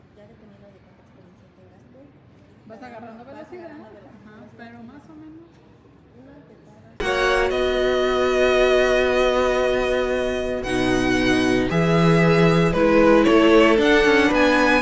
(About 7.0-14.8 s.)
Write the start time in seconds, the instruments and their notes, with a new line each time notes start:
7.00 cello A#3, viola F#4, violin C#5 F#5
7.50 cello B3, violin D#5
7.56 violin B4
10.63 cello B2, viola D#4, violin F#5
11.70 cello E3, viola G#4, violin E5
12.72 cello G#3, viola E4, violin B4
13.24 cello A3, violin A4 C#5
13.77 viola D4, cello D4, violin F#5
14.04 cello C#4
14.27 cello B3, violin B4
14.34 violin G#5